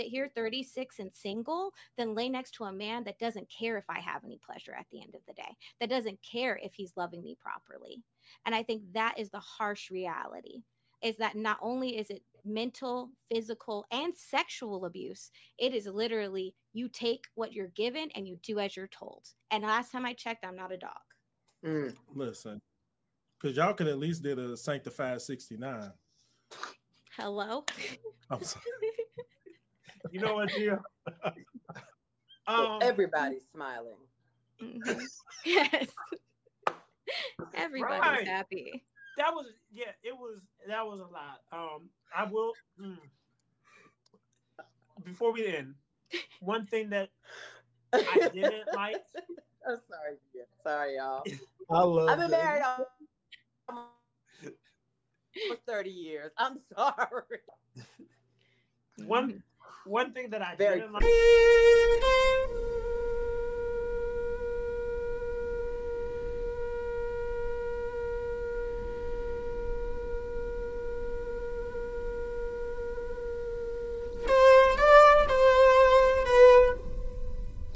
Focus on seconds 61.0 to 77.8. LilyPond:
\new Staff \with { instrumentName = "viola" } { \time 4/4 \tempo 4 = 122 ais'2 c''4 ais'4~ | ais'1~ | ais'1~ | ais'1~ |
ais'1~ | ais'1~ | ais'2. c''4 | d''4 c''2 b'4 | }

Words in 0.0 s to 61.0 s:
sit here 36 and single than lay next to a man that doesn't care if I have any pleasure at the end of the day, that doesn't care if he's loving me properly. And I think that is the harsh reality is that not only is it mental, physical, and sexual abuse, it is literally you take what you're given and you do as you're told. And last time I checked, I'm not a dog. Mm. Listen, because y'all could at least did a sanctified 69. Hello. I'm sorry. You know what, Gia? Um, everybody's smiling. Mhm. Yes. Everybody's Right. happy. that was yeah, it was that was a lot. Um, I will mm. before we end. One thing that I didn't like. I'm sorry. Sorry, y'all. I love I've been that. married for 30 years. I'm sorry. One one thing that I Very didn't free.